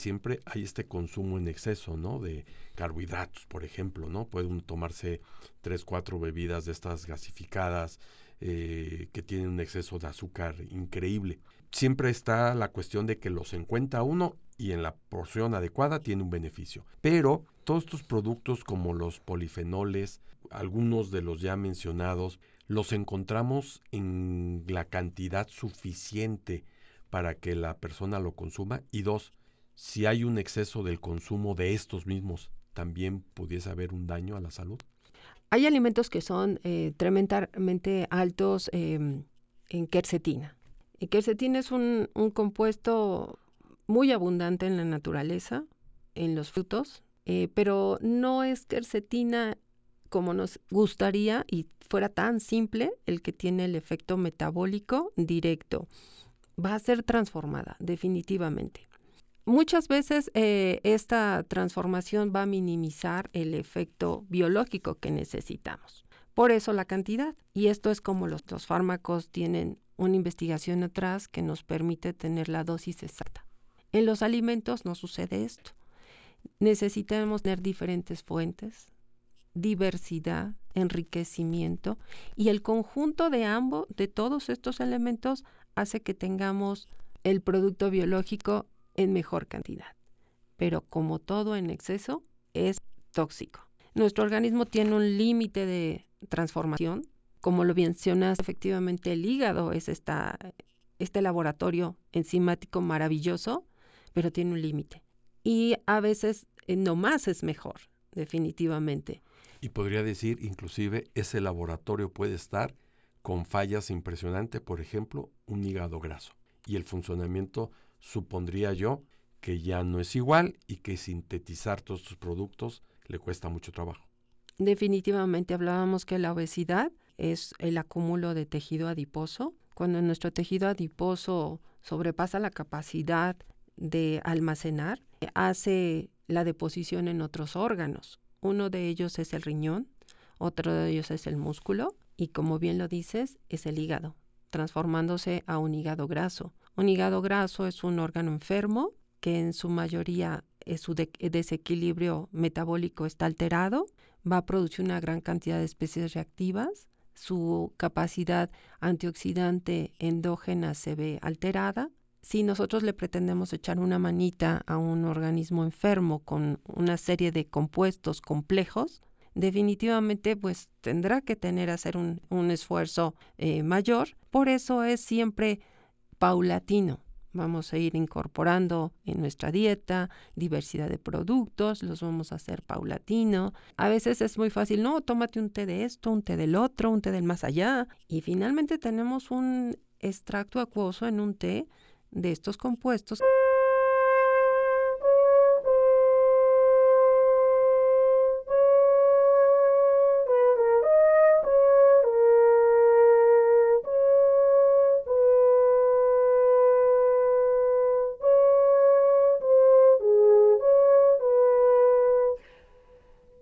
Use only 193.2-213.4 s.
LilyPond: \new Staff \with { instrumentName = "horn" } { \time 4/4 \tempo 4 = 100 c''2. cis''4 | c''1~ | c''8. cis''2. b'16~ | b'16 ais'8 dis''4 cis''4 ais'4~ ais'16~ |
ais'4.~ ais'16 cis''2 b'16~ | b'1~ | b'4 cis''2 c''4 | gis'4 cis''4 b'2 | }